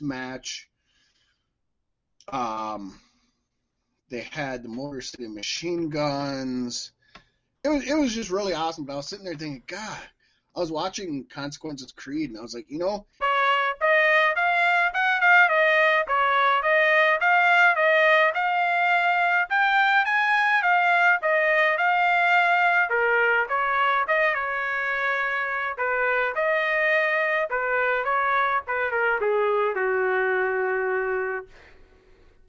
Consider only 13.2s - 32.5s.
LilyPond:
\new Staff \with { instrumentName = "trumpet" } { \time 4/4 \tempo 4 = 105 cis''4 dis''4 f''4 fis''8 f''8 | dis''4 cis''4 dis''4 f''4 | dis''4 f''2 g''4 | gis''4 f''4 dis''4 f''4~ |
f''4 ais'4 cis''4 dis''8 cis''8~ | cis''2 b'4 dis''4~ | dis''4 b'4 cis''4 b'8 ais'8 | gis'4 fis'2. | }